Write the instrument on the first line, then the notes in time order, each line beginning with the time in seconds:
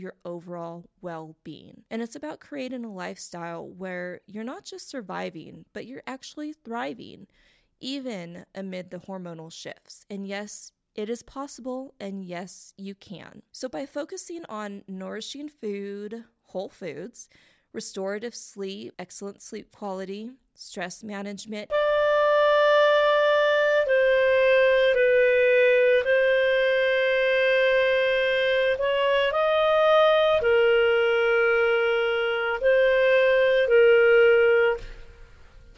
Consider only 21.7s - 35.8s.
clarinet
21.70 D5
23.86 C5
24.94 B4
26.04 C5
28.78 C#5
29.32 D#5
30.41 A#4
32.60 C5
33.68 A#4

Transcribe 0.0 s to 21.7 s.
your overall well being. And it's about creating a lifestyle where you're not just surviving, but you're actually thriving, even amid the hormonal shifts. And yes, it is possible, and yes, you can. So, by focusing on nourishing food, whole foods, restorative sleep, excellent sleep quality, stress management